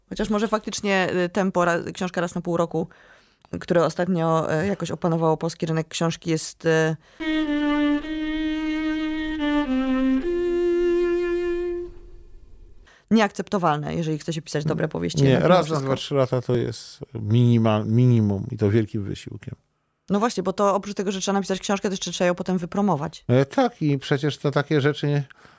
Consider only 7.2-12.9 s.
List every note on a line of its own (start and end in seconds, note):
7.20 7.45 D#4
7.45 8.00 D4
8.03 9.39 D#4
9.39 9.65 D4
9.65 10.19 C4
10.22 11.86 F4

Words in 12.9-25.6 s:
nieakceptowalne, jeżeli chce się pisać dobre powieści. Nie, raz na dwa, trzy lata to jest minimal, minimum i to wielkim wysiłkiem. No właśnie, bo to oprócz tego, że trzeba napisać książkę, to jeszcze trzeba ją potem wypromować. E, tak, i przecież to takie rzeczy